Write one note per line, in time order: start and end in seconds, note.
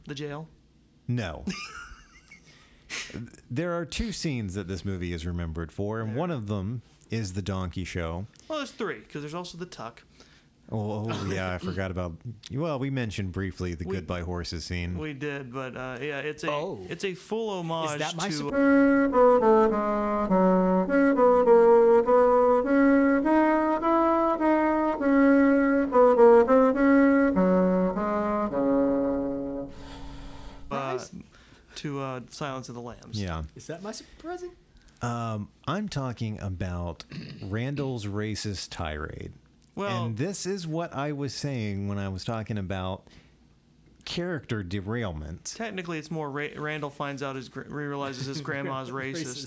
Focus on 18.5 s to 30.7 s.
18.50 19.09 C#4
19.11 19.39 B3
19.39 19.69 A3
19.70 20.28 G#3
20.28 20.87 F#3
20.87 21.15 C#4
21.15 21.44 B3
21.44 22.03 A#3
22.04 22.63 B3
22.63 23.22 C#4
23.23 23.80 D#4
23.80 24.39 E4
24.39 24.97 D#4
24.98 25.87 C#4
25.91 26.15 B3
26.15 26.45 A#3
26.46 26.73 C4
26.73 27.32 C#4
27.34 27.93 F#3
27.94 28.49 G#3
28.49 29.67 C#3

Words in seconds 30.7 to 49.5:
Uh, to uh, Silence of the Lambs. yeah. Is that my surprising? I'm talking about Randall's racist tirade. Well- and this is what I was saying when I was talking about character derailment. Technically, it's more Ra- Randall finds out his gr- realizes his grandma's racist.